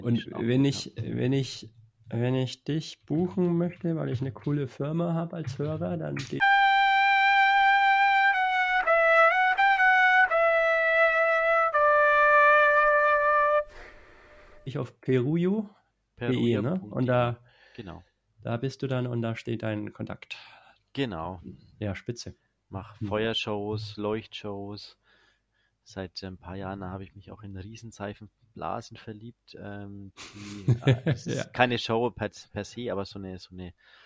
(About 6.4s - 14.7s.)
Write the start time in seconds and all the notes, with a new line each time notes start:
6.40 G5
8.33 F#5
8.85 E5
9.30 F#5
9.57 G5
9.77 F#5
10.29 E5
11.72 D5